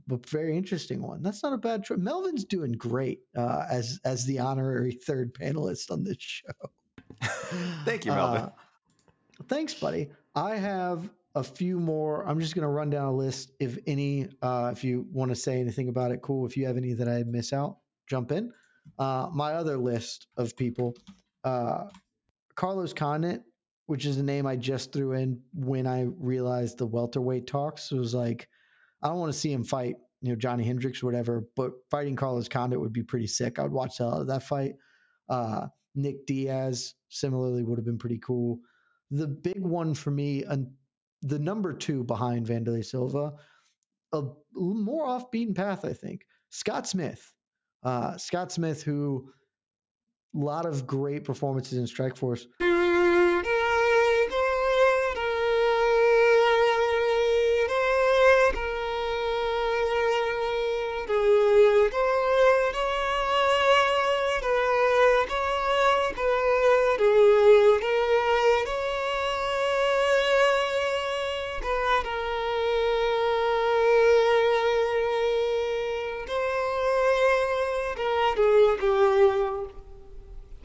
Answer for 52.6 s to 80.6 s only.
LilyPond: \new Staff \with { instrumentName = "violin" } { \time 4/4 \tempo 4 = 71 f'4 ais'4 c''4 ais'4~ | ais'2 c''4 ais'4~ | ais'2 gis'4 c''4 | cis''2 b'4 cis''4 |
b'4 gis'4 ais'4 cis''4~ | cis''2~ cis''8 b'8 ais'4~ | ais'1 | c''2 ais'8 gis'8 g'4 | }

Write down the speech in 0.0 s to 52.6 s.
very interesting one. That's not a bad trip. Melvin's doing great uh, as as the honorary third panelist on this show. Thank you, Melvin. Uh, thanks, buddy. I have a few more. I'm just going to run down a list. If any, uh, if you want to say anything about it, cool. If you have any that I miss out, jump in. Uh, my other list of people, uh, Carlos Condit, which is a name I just threw in when I realized the welterweight talks. It was like, I don't want to see him fight, you know, Johny Hendricks or whatever, but fighting Carlos Condit would be pretty sick. I would watch of that fight. Uh, Nick Diaz similarly would have been pretty cool. The big one for me, and the number two behind Wanderlei Silva, a more off beaten path, I think. Scott Smith. Uh, Scott Smith, who a lot of great performances in Strikeforce.